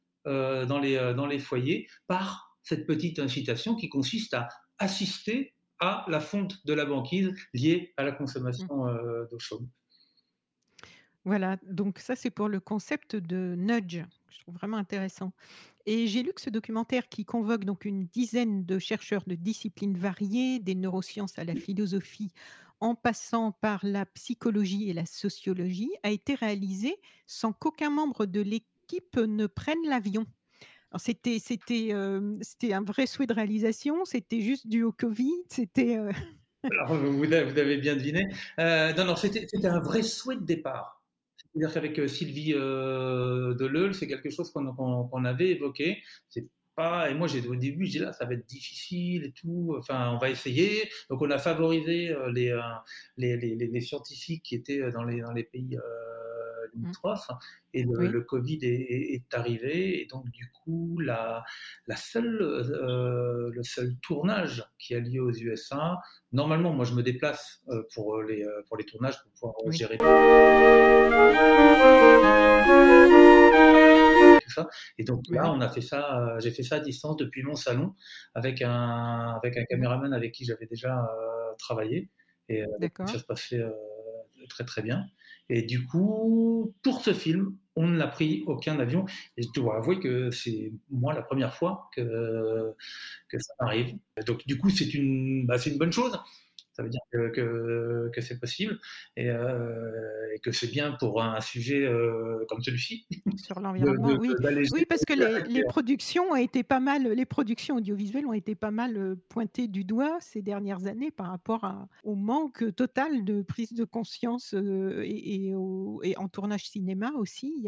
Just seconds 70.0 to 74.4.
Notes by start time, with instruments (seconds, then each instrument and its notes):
70.00 bassoon D#3, viola A#3, saxophone G4, trumpet D#5
71.10 saxophone G#4, trumpet F5
71.29 viola D#4, bassoon D#4, trumpet G5
71.35 saxophone A#4
71.55 bassoon D4
71.77 bassoon C4, saxophone C5
71.99 bassoon A#3
72.21 bassoon G#3, trumpet G#5
72.64 bassoon C#4, viola F4, saxophone C#5
72.86 saxophone B4
73.09 bassoon D4, saxophone A#4, trumpet A#5
73.51 bassoon D#4, viola D#4, trumpet G5
73.73 trumpet D#5
73.95 trumpet A#5
74.15 bassoon D4, viola F4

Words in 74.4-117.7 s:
tout ça, et donc là, on a fait ça, j'ai fait ça à distance depuis mon salon avec un avec un caméraman avec qui j'avais déjà travaillé, et ça se passait très très bien. Et du coup, pour ce film, on n'a pris aucun avion. Et je dois avouer que c'est moi la première fois que, ça arrive. Donc du coup, c'est une, bah, c'est une bonne chose ça veut dire que, que, c'est possible euh, et, que c'est bien pour un sujet euh, comme celui-ci. Sur l'environnement, oui. Oui, parce que les, productions ont été pas mal, les productions audiovisuelles ont été pas mal euh, pointées du doigt ces dernières années par rapport au manque total de prise de conscience et, en tournage cinéma aussi.